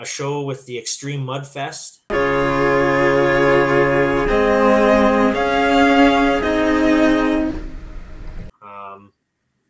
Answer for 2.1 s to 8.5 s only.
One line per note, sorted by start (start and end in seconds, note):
2.10 4.28 C#3
2.10 4.25 F4
2.10 7.46 G#4
2.10 4.27 C#5
4.28 5.32 G#3
4.28 5.34 C4
4.28 5.34 D#5
5.32 6.39 C#4
5.32 6.41 C#4
5.32 6.41 F5
6.41 7.48 C4
6.41 7.50 D#4
6.41 7.49 D#5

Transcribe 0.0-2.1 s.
show with the Extreme Mud Fest.